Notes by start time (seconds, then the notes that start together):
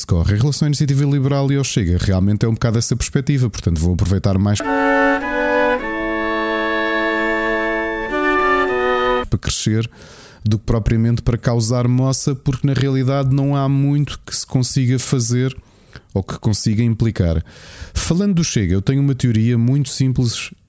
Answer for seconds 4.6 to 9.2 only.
4.60 C#4 A4 F#5
5.19 B3 D4 B4 G#5
5.78 A3 E4 C#5 A5
8.08 D4 F#4 D5
8.42 C#4
8.67 B3 D#5